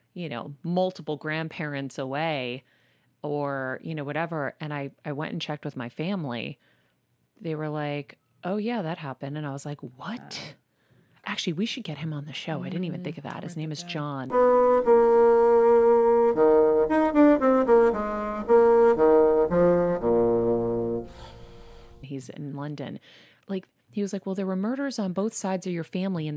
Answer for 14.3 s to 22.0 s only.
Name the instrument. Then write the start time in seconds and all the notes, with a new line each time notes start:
bassoon
14.30 B3
14.85 A#3
16.34 D#3
16.89 D#4
17.13 D4
17.40 C4
17.66 A#3
17.92 G#3
18.47 A#3
18.95 D#3
19.49 F3
19.99 A#2